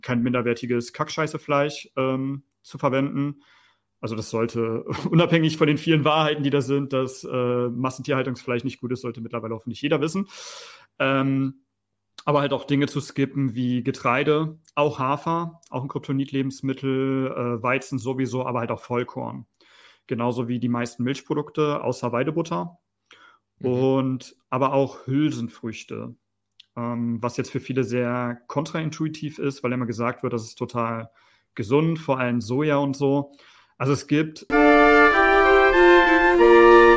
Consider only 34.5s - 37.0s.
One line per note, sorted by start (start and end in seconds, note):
34.50 35.11 D4
34.50 35.12 A4
34.50 35.44 D5
34.50 35.12 F5
35.11 35.73 E4
35.11 35.73 G4
35.11 35.72 G5
35.44 36.37 C5
35.72 36.04 F4
35.72 36.37 F4
35.72 36.34 A5
36.07 36.20 E4
36.20 36.96 F4
36.37 36.96 A#3
36.37 36.96 D5
36.37 36.96 A#5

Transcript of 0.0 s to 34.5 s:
kein minderwertiges Kackscheißefleisch ähm, zu verwenden. Also das sollte, unabhängig von den vielen Wahrheiten, die da sind, dass äh, Massentierhaltungsfleisch nicht gut ist, sollte mittlerweile hoffentlich jeder wissen. Ähm, aber halt auch Dinge zu skippen wie Getreide, auch Hafer, auch ein Kryptonit-Lebensmittel, äh, Weizen sowieso, aber halt auch Vollkorn. Genauso wie die meisten Milchprodukte, außer Weidebutter. Mhm. Und aber auch Hülsenfrüchte, ähm, was jetzt für viele sehr kontraintuitiv ist, weil immer gesagt wird, das ist total gesund, vor allem Soja und so. Also es gibt